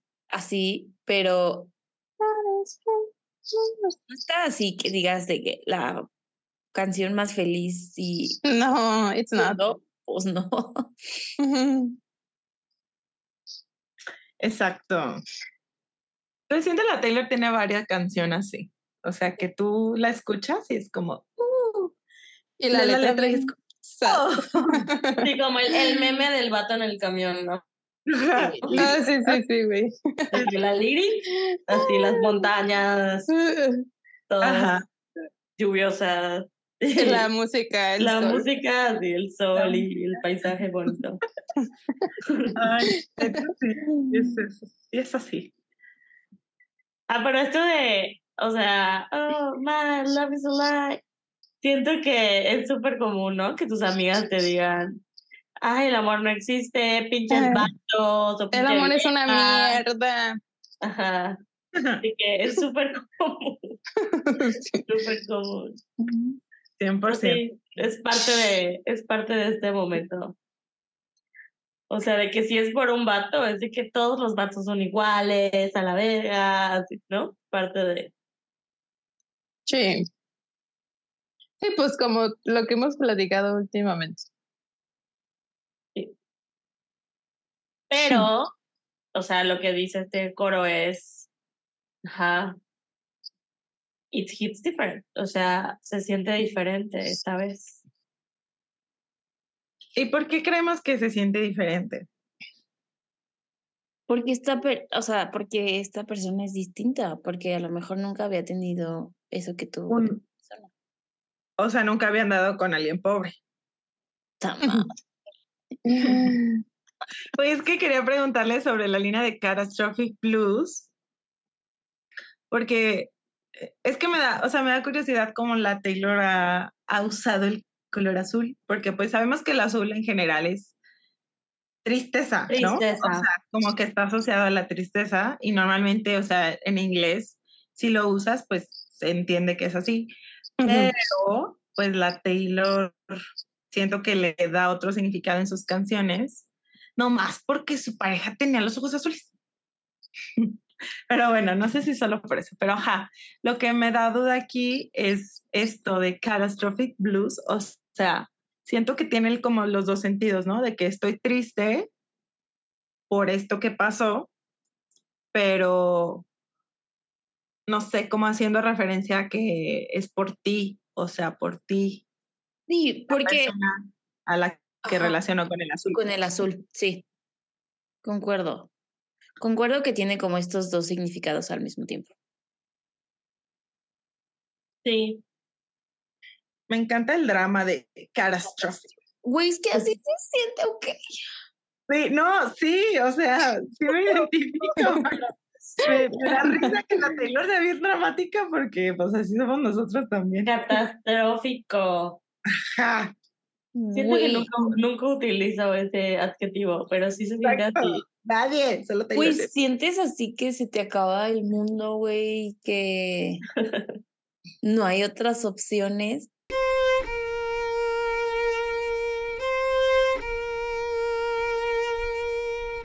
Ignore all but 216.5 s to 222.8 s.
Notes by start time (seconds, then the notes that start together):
216.50 C5
217.05 A#4
219.39 C5
220.20 A#4